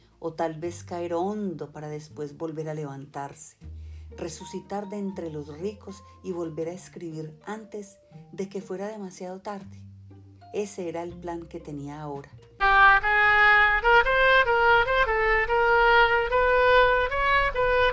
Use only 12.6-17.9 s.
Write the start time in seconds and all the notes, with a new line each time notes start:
12.60 G4
13.02 G#4
13.83 A#4
14.04 C5
14.45 A#4
14.86 C5
15.06 A4
15.48 A#4
16.30 B4
17.10 C#5
17.54 B4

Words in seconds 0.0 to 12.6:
o tal vez caer hondo para después volver a levantarse. resucitar de entre los ricos y volver a escribir antes de que fuera demasiado tarde. Ese era el plan que tenía ahora,